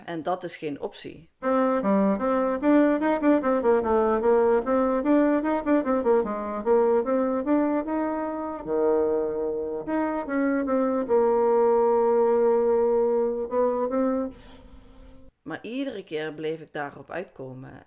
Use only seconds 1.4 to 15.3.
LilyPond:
\new Staff \with { instrumentName = "bassoon" } { \time 4/4 \tempo 4 = 149 c'4 g4 c'4 d'4 | dis'8 d'8 c'8 ais8 a4 ais4 | c'4 d'4 dis'8 d'8 c'8 ais8 | gis4 ais4 c'4 d'4 |
dis'2 dis2~ | dis4 dis'4 cis'4 c'4 | ais1~ | ais2 b4 c'4 | }